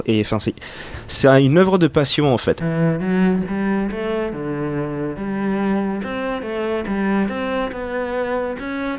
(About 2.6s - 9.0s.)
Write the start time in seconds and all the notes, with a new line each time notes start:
2.60 E3
2.99 F#3
3.48 G3
3.91 A3
4.32 D3
5.16 G3
6.03 C4
6.42 A3
6.87 G3
7.28 C4
7.71 B3
8.59 C#4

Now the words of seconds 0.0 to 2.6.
Et enfin, c'est une œuvre de passion en fait.